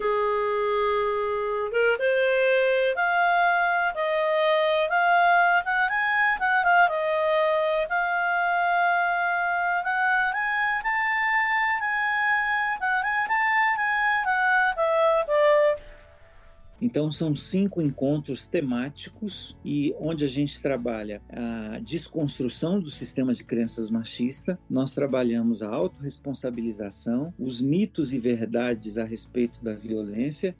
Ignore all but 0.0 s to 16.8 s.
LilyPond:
\new Staff \with { instrumentName = "clarinet" } { \time 4/4 \tempo 4 = 122 gis'2.~ gis'8 ais'8 | c''2 f''2 | dis''2 f''4. fis''8 | gis''4 fis''8 f''8 dis''2 |
f''1 | fis''4 gis''4 a''2 | gis''2 fis''8 gis''8 a''4 | gis''4 fis''4 e''4 d''4 | }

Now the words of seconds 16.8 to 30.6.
Então, Então são cinco encontros temáticos e onde a gente trabalha a desconstrução dos sistemas de crenças machista, nós trabalhamos a autorresponsabilização, os mitos e verdades a respeito da violência